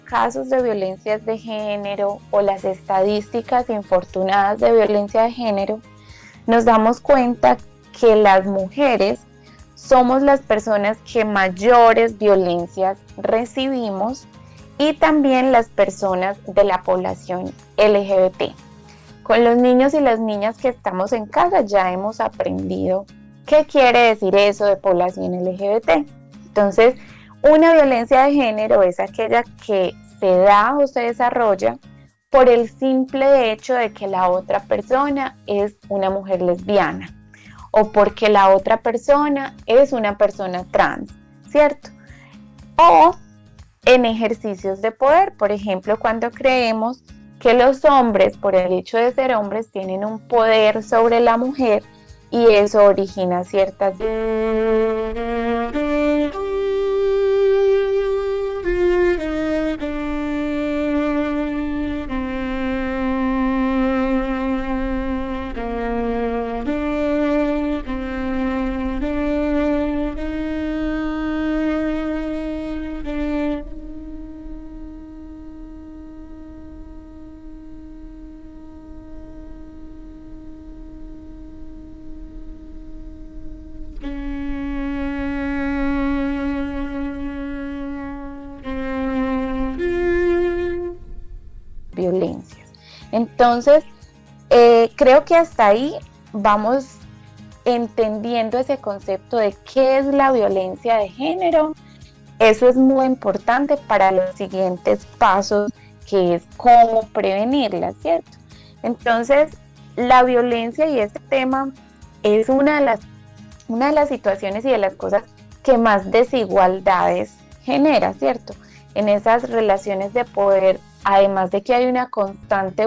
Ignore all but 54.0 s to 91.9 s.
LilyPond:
\new Staff \with { instrumentName = "viola" } { \time 4/4 \tempo 4 = 52 a4 ais8 d'8 g'2 | f'8 dis'8 d'2 c'4~ | c'2 ais4 d'4 | c'4 d'4 dis'2~ |
dis'8 d'8 dis'2.~ | dis'1~ | dis'2 cis'2~ | cis'2 c'4 f'4 | }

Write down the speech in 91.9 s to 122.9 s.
violencias. Entonces, eh, creo que hasta ahí vamos entendiendo ese concepto de qué es la violencia de género eso es muy importante para los siguientes pasos, que es cómo prevenirla, ¿cierto? Entonces, la violencia y este tema es una de las, una de las situaciones y de las cosas que más desigualdades genera, ¿cierto? En esas relaciones de poder además de que hay una constante